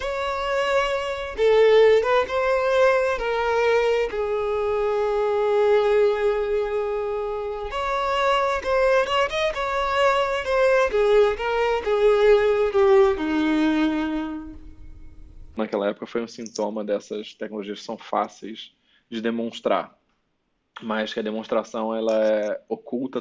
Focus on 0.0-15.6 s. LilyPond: \new Staff \with { instrumentName = "violin" } { \time 4/4 \tempo 4 = 132 cis''2. a'4~ | a'8 b'8 c''2 ais'4~ | ais'4 gis'2.~ | gis'1~ |
gis'4 cis''2 c''4 | cis''8 dis''8 cis''2 c''4 | gis'4 ais'4 gis'2 | g'4 dis'2. | }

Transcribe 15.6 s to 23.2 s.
naquela época foi um sintoma dessas tecnologias que são fáceis de demonstrar, mas que a demonstração ela é, oculta